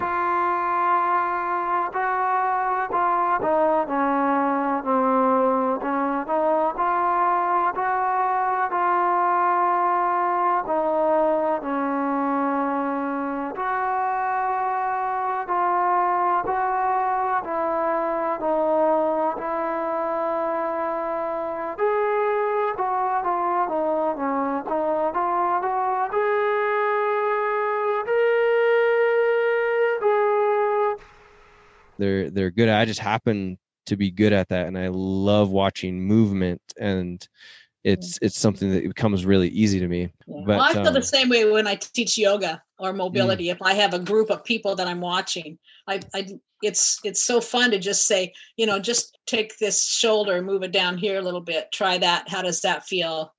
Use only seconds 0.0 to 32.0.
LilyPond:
\new Staff \with { instrumentName = "trombone" } { \time 4/4 \tempo 4 = 62 f'2 fis'4 f'8 dis'8 | cis'4 c'4 cis'8 dis'8 f'4 | fis'4 f'2 dis'4 | cis'2 fis'2 |
f'4 fis'4 e'4 dis'4 | e'2~ e'8 gis'4 fis'8 | f'8 dis'8 cis'8 dis'8 f'8 fis'8 gis'4~ | gis'4 ais'2 gis'4 | }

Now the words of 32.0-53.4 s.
they're they're good at. I just happen to be good at that and I love watching movement and it's it's something that becomes really easy to me. Yeah. But well, I feel um, the same way when I teach yoga or mobility. Mm. If I have a group of people that I'm watching, I, I it's it's so fun to just say you know just take this shoulder move it down here a little bit try that how does that feel